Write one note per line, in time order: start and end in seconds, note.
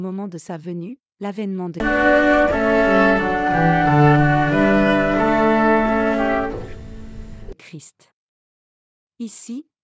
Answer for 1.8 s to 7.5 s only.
1.80 2.47 D4
1.80 2.49 F#4
1.80 2.52 D5
1.87 2.52 B3
2.50 2.84 A3
2.50 3.17 C#4
2.50 3.50 A4
2.50 3.18 E5
2.84 3.17 G3
3.17 3.52 F#3
3.17 5.84 D4
3.17 4.50 F#5
3.52 3.85 E3
3.52 3.85 G4
3.85 4.50 D3
3.85 4.18 A4
4.19 4.51 F#4
4.50 5.16 G3
4.50 5.17 B4
4.50 6.50 E5
5.17 6.51 A3
5.17 6.17 A4
5.86 6.53 C#4
6.17 6.50 G4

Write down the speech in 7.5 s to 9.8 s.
Christ. Ici,